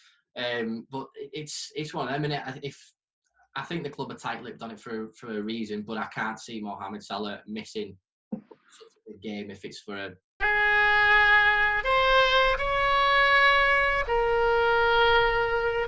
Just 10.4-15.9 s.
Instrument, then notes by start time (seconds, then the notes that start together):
oboe
10.40 G#4
11.84 C5
12.58 C#5
14.08 A#4